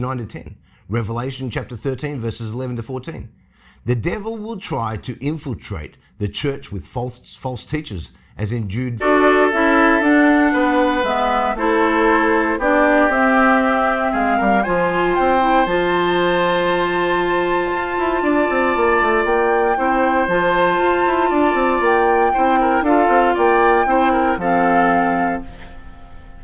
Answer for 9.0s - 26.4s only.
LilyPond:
<<
  \new Staff \with { instrumentName = "flute" } { \time 4/4 \tempo 4 = 117 d''4 e''4 fis''2 | e''4 c''2 d''4 | e''2 f''4 gis''4 | g''4 a''2.~ |
a''1 | g''2 a''2~ | a''4 g''2 f''4 | g''2 f''2 | }
  \new Staff \with { instrumentName = "oboe" } { \time 4/4 a'2. b'4~ | b'4 a'2 g'4~ | g'2 gis'8 ais'8 c''4~ | c''1~ |
c''2 d''2~ | d''4 c''2. | d''2 c''8 ais'8 a'4 | d''4 c''8 ais'8 a'2 | }
  \new Staff \with { instrumentName = "clarinet" } { \time 4/4 fis'4 e'4 d'2 | b4 e'2 d'4 | c'2. f'4~ | f'8 e'8 f'2.~ |
f'1~ | f'4 e'4 f'2~ | f'2 e'4 f'4~ | f'4 e'4 c'2 | }
  \new Staff \with { instrumentName = "bassoon" } { \time 4/4 d'4 cis'4 d'4 b4 | gis4 a2 b4 | c'2 gis8 g8 f4 | c'4 f2.~ |
f4 f'8 e'8 d'8 c'8 ais8 a8 | ais4 c'4 f4 f'8 e'8 | d'8 c'8 ais4 c'4 d'8 c'8 | ais4 c'4 f2 | }
>>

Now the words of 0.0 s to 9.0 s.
9 to 10. Revelation chapter 13 verses 11 to 14. The devil will try to infiltrate the church with false, false teachers, as in Jude